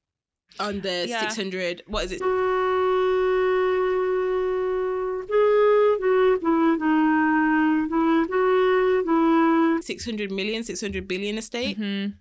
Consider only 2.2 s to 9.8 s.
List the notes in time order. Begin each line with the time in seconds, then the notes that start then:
2.20 F#4
5.28 G#4
5.98 F#4
6.42 E4
6.77 D#4
7.88 E4
8.28 F#4
9.03 E4